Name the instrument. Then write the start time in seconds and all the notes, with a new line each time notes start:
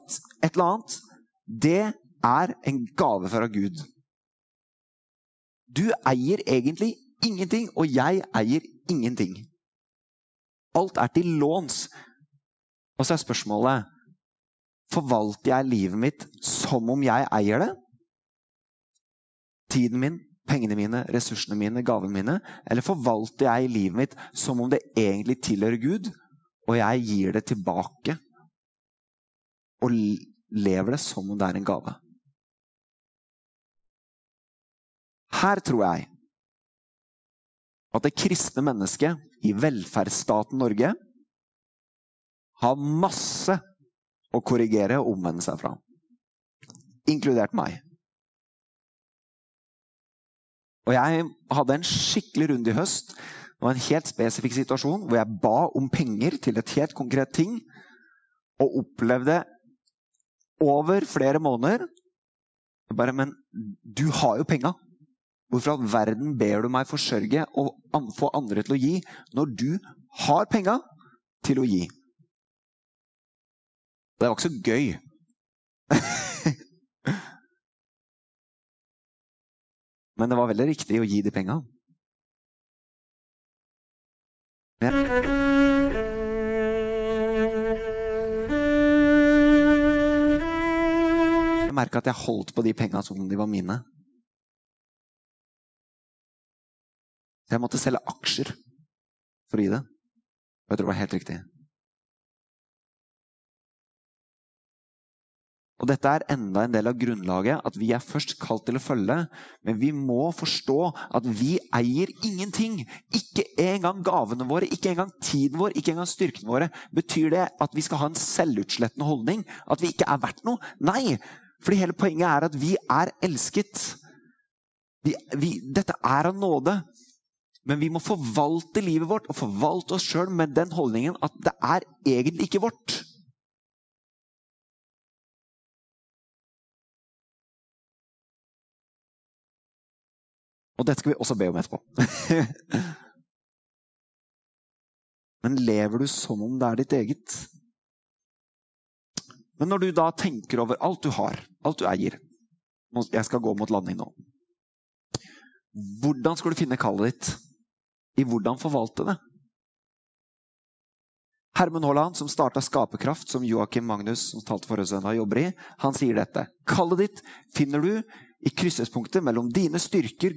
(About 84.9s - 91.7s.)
cello
84.90 C#4
85.07 B3
85.25 C#4
85.93 A3
88.48 D4
90.40 E4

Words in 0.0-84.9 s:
at et eller annet. Det er en gave fra Gud. Du eier egentlig ingenting, og jeg eier ingenting. Alt er til låns. Og så er spørsmålet Forvalter jeg livet mitt som om jeg eier det? Tiden min, pengene mine, ressursene mine, gavene mine? Eller forvalter jeg livet mitt som om det egentlig tilhører Gud, og jeg gir det tilbake? Og lever det som om det er en gave? Her tror jeg at det kristne mennesket i velferdsstaten Norge har masse å korrigere og omvende seg fra. Inkludert meg. Og jeg hadde en skikkelig runde i høst. Var en helt spesifikk situasjon hvor jeg ba om penger til et helt konkret ting, og opplevde over flere måneder bare, Men du har jo penga! Hvorfor all verden ber du meg forsørge og få andre til å gi, når du har penga til å gi? Det var ikke så gøy. Men det var veldig riktig å gi de penga. Men